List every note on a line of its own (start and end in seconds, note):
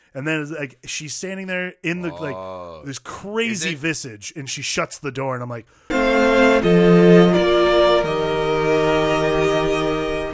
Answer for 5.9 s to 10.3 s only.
5.90 6.62 A3
5.90 6.61 C4
5.90 6.61 C5
5.90 6.61 F5
6.61 7.34 F3
6.61 8.02 F4
6.61 7.31 A4
6.61 7.33 D#5
7.31 8.03 A#3
7.31 10.31 A#4
7.31 8.04 D5
8.03 10.33 D#3
8.03 10.33 G4
8.03 10.33 D#5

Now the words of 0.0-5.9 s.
And then like she's standing there in the like this crazy visage, and she shuts the door, and I'm like,